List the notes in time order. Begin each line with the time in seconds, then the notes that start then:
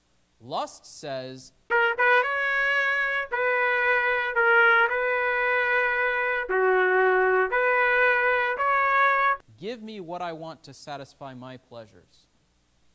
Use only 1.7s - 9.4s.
1.70 A#4
1.98 B4
2.22 C#5
3.31 B4
4.35 A#4
4.89 B4
6.49 F#4
7.50 B4
8.57 C#5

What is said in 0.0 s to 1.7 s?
Lust says,